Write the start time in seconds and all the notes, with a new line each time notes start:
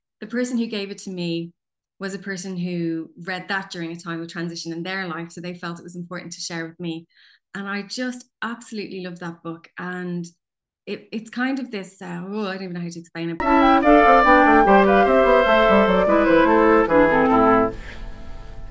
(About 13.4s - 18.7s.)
13.40 C#4 E4 E5 A5
13.61 G5
13.81 D4 A4 D5 F5
14.06 C4
14.24 B3 D4 G5
14.45 A3
14.63 G3 G4 C5
14.86 B4 F5
15.04 C4 C5 E5
15.24 B3
15.45 A3 A4
15.69 G3
15.86 F#3 D5
16.06 G#3 E4 B4
16.24 E3 C5
16.44 A3 A4
16.86 E3 D4 G#4 B4
17.08 C4 A4
17.30 A2 E4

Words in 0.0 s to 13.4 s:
The person who gave it to me was a person who read that during a time of transition in their life. So they felt it was important to share with me. And I just absolutely love that book. And it, it's kind of this, uh, oh, I don't even know how to explain it,